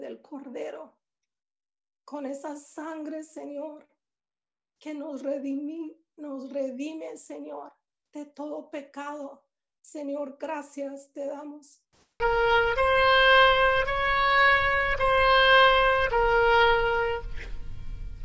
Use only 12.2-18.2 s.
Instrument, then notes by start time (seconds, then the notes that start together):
oboe
12.20 A#4
12.76 C5
13.86 C#5
14.98 C5
16.10 A#4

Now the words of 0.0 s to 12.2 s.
del Cordero, con esa sangre, Señor, que nos redime, nos redime, Señor, de todo pecado. Señor, gracias te damos.